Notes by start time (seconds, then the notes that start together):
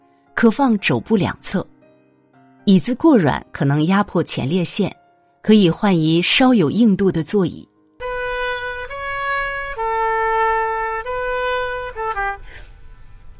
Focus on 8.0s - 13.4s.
8.00 B4
8.89 C#5
9.76 A4
11.04 B4
11.95 A4
12.14 G4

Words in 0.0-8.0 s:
可放肘部两侧。椅子过软可能压迫前列腺，可以换一稍有硬度的座椅。